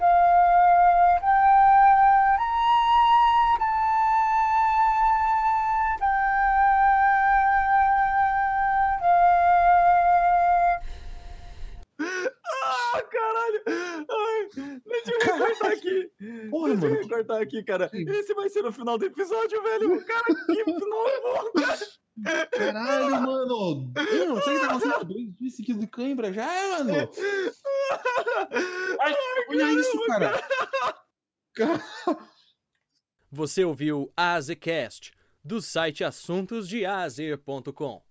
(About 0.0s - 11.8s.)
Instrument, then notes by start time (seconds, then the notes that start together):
flute
0.00 F5
1.21 G5
2.37 A#5
3.58 A5
6.00 G5
9.00 F5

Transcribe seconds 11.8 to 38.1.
Ah, caralho! Ai, deixa eu cortar aqui. Porra, deixa mano. eu cortar aqui, cara. Esse vai ser o final do episódio, velho. Cara, que final bom, cara. Caralho, mano! Mano, você que tá acontecendo dois dias seguidos de cãibra já, mano! Ai, olha isso, cara! Você ouviu Azecast, do site assuntosdeazer.com.